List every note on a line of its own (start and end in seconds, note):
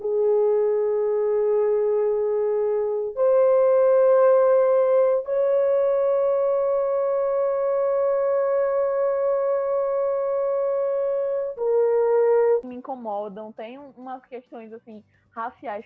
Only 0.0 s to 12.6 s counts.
0.00 3.15 G#4
3.15 5.25 C5
5.25 11.56 C#5
11.56 12.62 A#4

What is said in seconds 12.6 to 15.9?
me incomodam, tem umas questões, assim, raciais